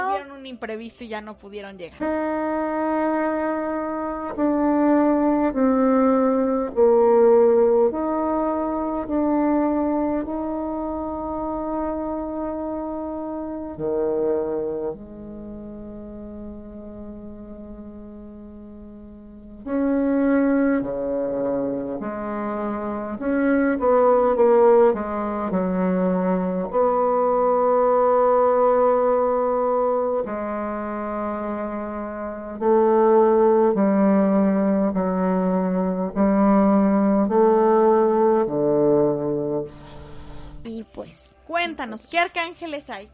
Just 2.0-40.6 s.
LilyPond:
\new Staff \with { instrumentName = "bassoon" } { \time 4/4 \tempo 4 = 51 dis'2 d'4 c'4 | ais4 dis'4 d'4 dis'4~ | dis'2 dis4 gis4~ | gis2. cis'4 |
cis4 gis4 cis'8 b8 ais8 gis8 | fis4 b2. | gis2 a4 g4 | fis4 g4 a4 d4 | }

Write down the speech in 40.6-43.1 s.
Y pues, Cuéntanos, ¿qué arcángeles hay?